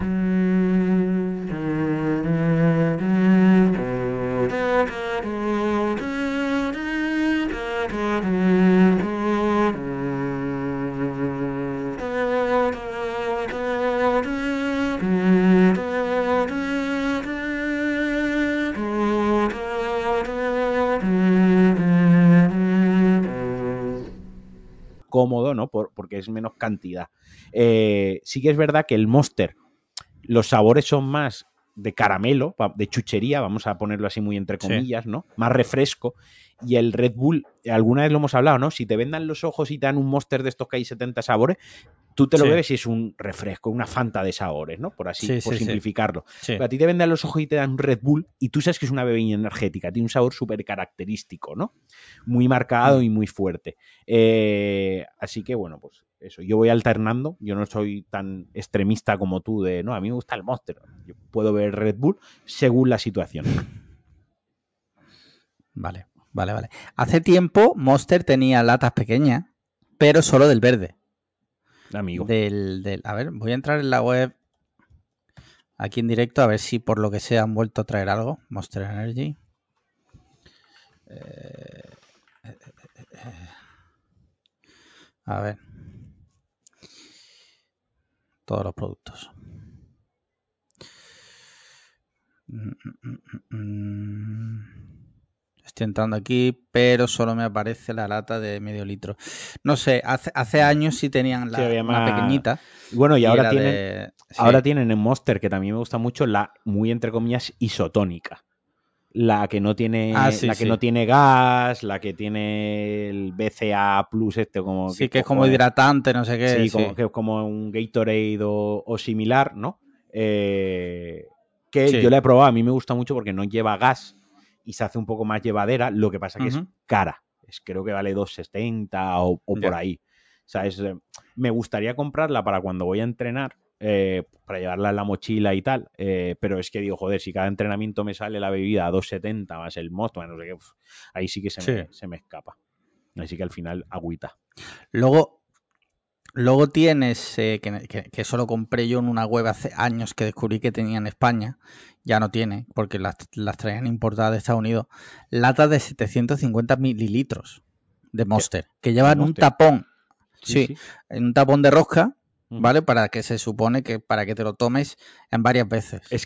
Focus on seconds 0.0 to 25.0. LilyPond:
\new Staff \with { instrumentName = "cello" } { \time 4/4 \tempo 4 = 80 fis2 dis4 e4 | fis4 b,4 b8 ais8 gis4 | cis'4 dis'4 ais8 gis8 fis4 | gis4 cis2. |
b4 ais4 b4 cis'4 | fis4 b4 cis'4 d'4~ | d'4 gis4 ais4 b4 | fis4 f4 fis4 b,4 | }